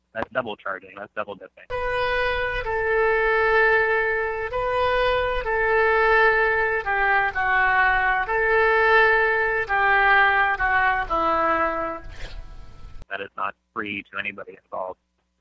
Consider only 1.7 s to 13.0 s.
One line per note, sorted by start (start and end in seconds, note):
1.70 2.64 B4
2.64 4.51 A4
4.51 5.44 B4
5.44 6.84 A4
6.84 7.31 G4
7.34 8.26 F#4
8.26 9.67 A4
9.67 10.58 G4
10.58 11.05 F#4
11.08 12.02 E4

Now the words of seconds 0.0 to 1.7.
That's double charging. That's double dipping.